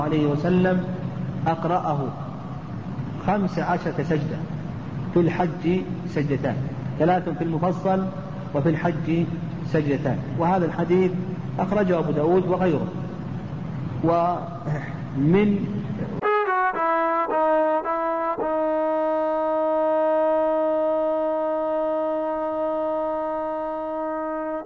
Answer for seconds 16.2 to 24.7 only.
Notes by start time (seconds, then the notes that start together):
16.22 G#4
16.46 F#4
16.74 E4
17.30 D#4
17.84 E4
18.40 D#4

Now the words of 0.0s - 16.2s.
عليه وسلم أقرأه خمس عشرة سجدة في الحج سجدتان ثلاث في المفصل وفي الحج سجدتان. وهذا الحديث أخرجه أبو داود وغيره. ومن